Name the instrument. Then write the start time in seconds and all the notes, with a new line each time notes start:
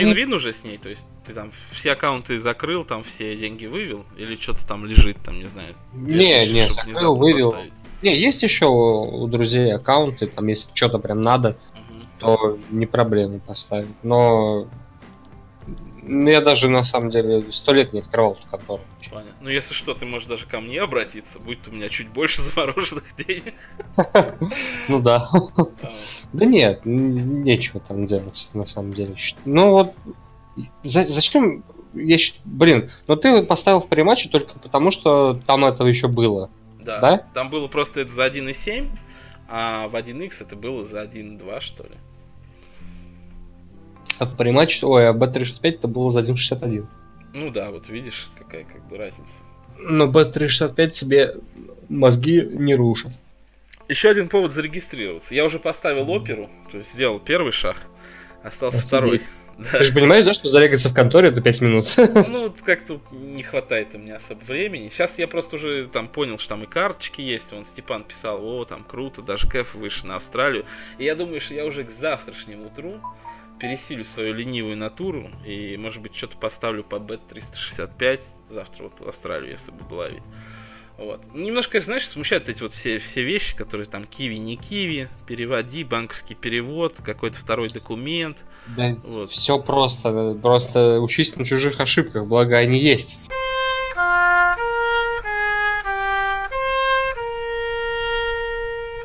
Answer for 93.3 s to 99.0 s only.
oboe
93.30 C5
93.95 F4
94.56 A#4
95.24 G#4
95.84 G4
96.51 C5
97.16 A#4